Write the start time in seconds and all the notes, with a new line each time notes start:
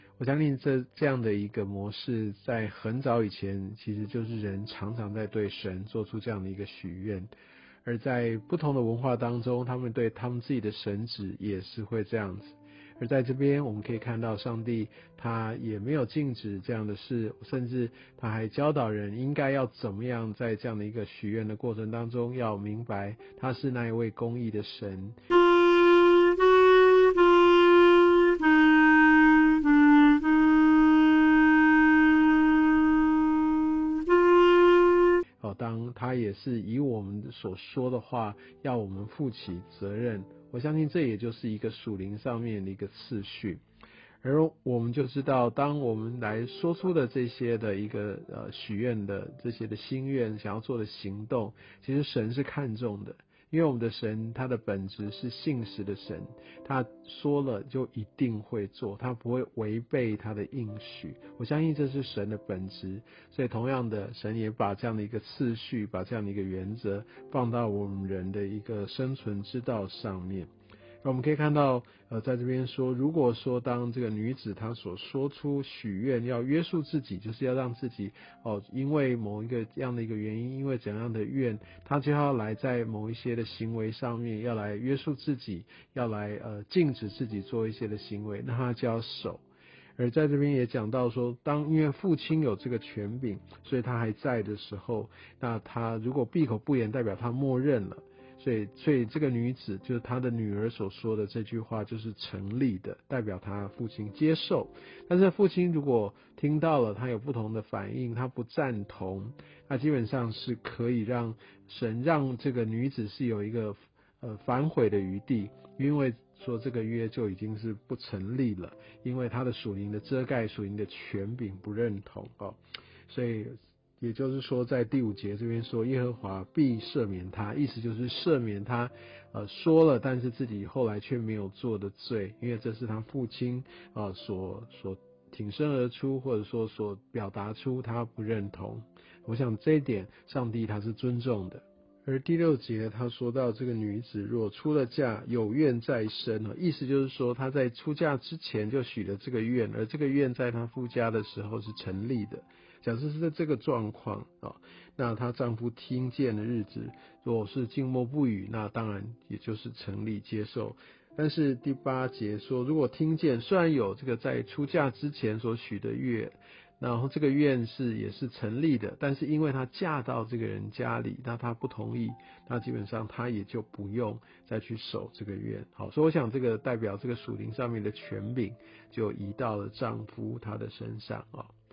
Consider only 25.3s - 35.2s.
25.30 F4
26.36 F#4
27.14 F4
28.39 D#4
29.61 D4
30.20 D#4
34.06 F4